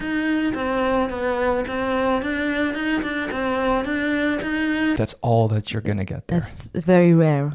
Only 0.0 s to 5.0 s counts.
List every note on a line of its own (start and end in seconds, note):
0.00 0.53 D#4
0.54 1.09 C4
1.09 1.64 B3
1.67 2.22 C4
2.22 2.74 D4
2.74 3.02 D#4
3.02 3.29 D4
3.31 3.84 C4
3.84 4.39 D4
4.42 4.96 D#4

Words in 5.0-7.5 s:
that's all that you're gonna get there. That's very rare.